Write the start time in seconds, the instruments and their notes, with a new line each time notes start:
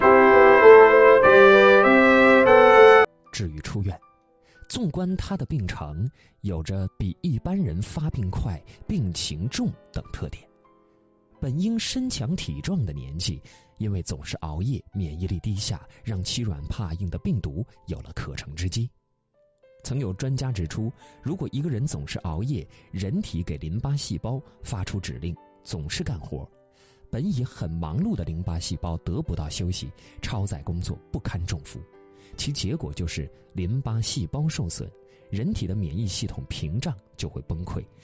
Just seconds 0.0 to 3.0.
0.00 tuba C4, trombone E4, horn G4, trumpet C5
0.32 tuba B3
0.61 tuba A3, horn A4
0.90 horn C5
1.22 tuba G3, trombone G4, trumpet D5
1.52 horn B4
1.82 tuba C4, horn C5, trumpet E5
2.45 tuba B3, trombone A4, trumpet F#5
2.75 tuba A3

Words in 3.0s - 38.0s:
治愈出院。纵观他的病程，有着比一般人发病快、病情重等特点。本应身强体壮的年纪，因为总是熬夜，免疫力低下，让欺软怕硬的病毒有了可乘之机。曾有专家指出，如果一个人总是熬夜，人体给淋巴细胞发出指令，总是干活，本已很忙碌的淋巴细胞得不到休息，超载工作，不堪重负。其结果就是淋巴细胞受损，人体的免疫系统屏障就会崩溃，